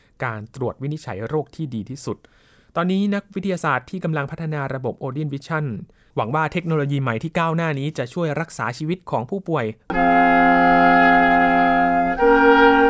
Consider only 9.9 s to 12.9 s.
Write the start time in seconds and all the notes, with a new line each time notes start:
9.90 F3 C4 G#4 F5
12.15 A#3 C#4 A#4 G5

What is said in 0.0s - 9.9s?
การตรวจวินิจฉัยโรคที่ดีที่สุด ตอนนี้นักวิทยาศาสตร์ที่กำลังพัฒนาระบบ Odin Vision หวังว่าเทคโนโลยีใหม่ที่ก้าวหน้านี้จะช่วยรักษาชีวิตของผู้ป่วย